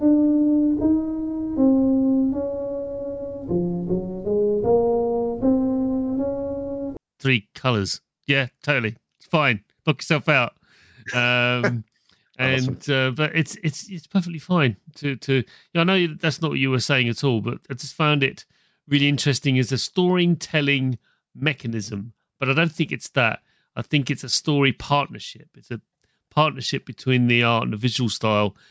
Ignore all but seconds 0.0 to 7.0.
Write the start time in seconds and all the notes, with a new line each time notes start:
0.00 D4
0.80 D#4
1.56 C4
2.32 C#4
3.49 F3
3.88 F#3
4.24 G#3
4.63 A#3
5.41 C4
6.17 C#4